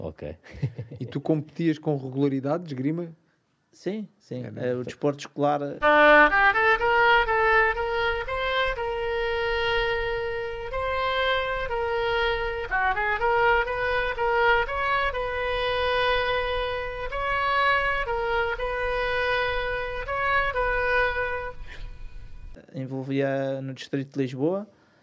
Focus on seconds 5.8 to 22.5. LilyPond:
\new Staff \with { instrumentName = "oboe" } { \time 4/4 \tempo 4 = 122 d'4 g'8 a'8 ais'4 a'4 | ais'4 c''4 ais'2~ | ais'2 c''2 | ais'2 fis'8 gis'8 ais'4 |
b'4 ais'4 cis''4 b'4~ | b'2. cis''4~ | cis''4 ais'4 b'2~ | b'4 cis''4 b'2 | }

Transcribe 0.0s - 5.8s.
Ok. e tu competias com regularidade de esgrima? Sim, sim. Uh, o desporto escolar